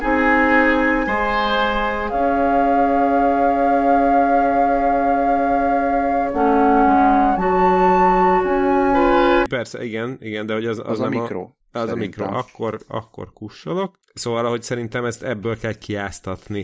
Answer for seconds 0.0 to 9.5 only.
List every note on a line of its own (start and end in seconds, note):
0.00 1.06 C4
0.00 1.06 D#4
0.00 1.05 G#4
0.00 2.09 G#5
1.06 2.12 G#3
1.06 6.33 G#4
1.06 2.10 C5
2.09 6.33 C#4
2.09 8.93 C#5
2.09 6.30 F5
6.32 6.85 A3
6.32 7.37 C#4
6.32 7.36 F#5
6.85 7.35 G#3
7.35 8.41 F#3
7.35 8.93 F#4
7.35 8.42 A5
8.43 9.46 C#4
8.43 9.46 G#5
8.93 9.46 F4
8.93 9.46 B4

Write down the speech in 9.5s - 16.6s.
persze, igen, igen, de hogy az, az, az nem a mikro. A... Az a mikro, akkor, akkor kussolok. Szóval, ahogy szerintem ezt ebből kell kiáztatni,